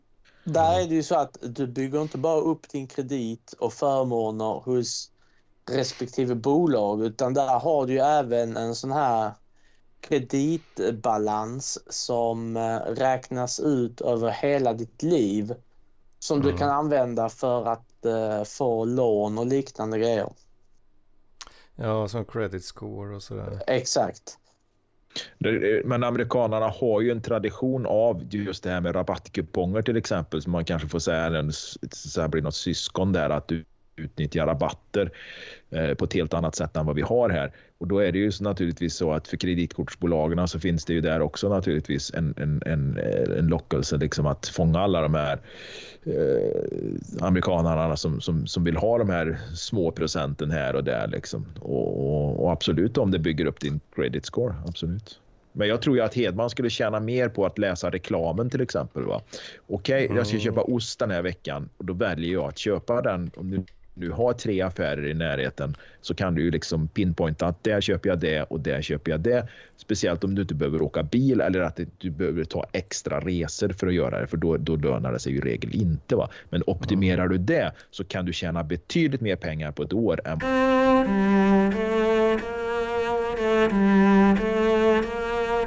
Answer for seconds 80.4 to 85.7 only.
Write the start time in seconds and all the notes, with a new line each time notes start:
80.41 C4
81.05 G3
81.72 A3
82.39 A#3
83.37 A3
83.70 G3
84.37 A3
85.03 A#3